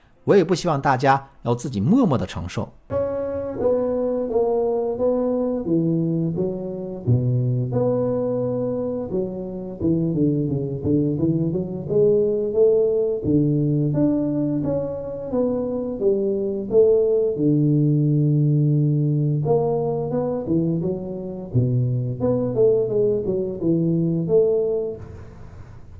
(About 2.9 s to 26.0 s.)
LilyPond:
\new Staff \with { instrumentName = "tuba" } { \time 4/4 \tempo 4 = 87 cis'4 b4 ais4 b4 | e4 fis4 b,4 b4~ | b4 fis4 e8 d8 cis8 d8 | e8 fis8 gis4 a4 d4 |
d'4 cis'4 b4 g4 | a4 d2. | ais4 b8 e8 fis4 b,4 | b8 a8 gis8 fis8 e4 a4 | }